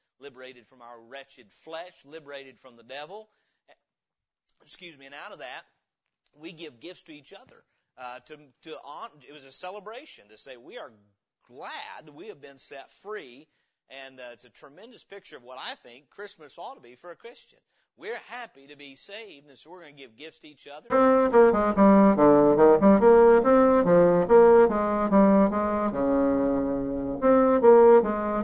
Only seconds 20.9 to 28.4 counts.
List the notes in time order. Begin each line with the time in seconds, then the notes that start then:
20.90 C4
21.31 A#3
21.52 G#3
21.76 G3
22.16 D3
22.56 D#3
22.80 G3
23.00 A#3
23.43 C4
23.84 F3
24.28 A#3
24.68 G#3
25.10 G3
25.50 G#3
25.91 C#3
27.21 C4
27.61 A#3
28.02 G#3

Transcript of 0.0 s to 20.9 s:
liberated from our wretched flesh, liberated from the devil. Excuse me, and out of that, we give gifts to each other. Uh, to, to on, it was a celebration to say we are glad we have been set free and uh, it's a tremendous picture of what I think Christmas ought to be for a Christian. We're happy to be saved, and so we're going to give gifts to each other.